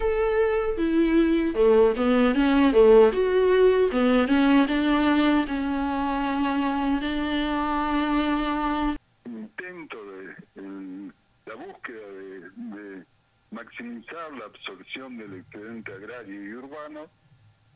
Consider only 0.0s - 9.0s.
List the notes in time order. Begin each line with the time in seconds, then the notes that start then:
0.00 A4
0.77 E4
1.54 A3
1.96 B3
2.34 C#4
2.72 A3
3.12 F#4
3.91 B3
4.27 C#4
4.68 D4
5.47 C#4
7.01 D4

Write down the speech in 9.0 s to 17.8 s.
intento de la búsqueda de, maximizar la absorción del excedente agrario y urbano